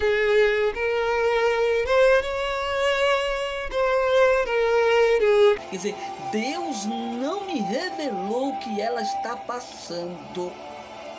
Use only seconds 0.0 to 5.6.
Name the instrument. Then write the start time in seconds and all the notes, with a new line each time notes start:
violin
0.00 G#4
0.74 A#4
1.85 C5
2.22 C#5
3.71 C5
4.45 A#4
5.20 G#4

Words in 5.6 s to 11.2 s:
Quer dizer, Deus não me revelou o que ela está passando.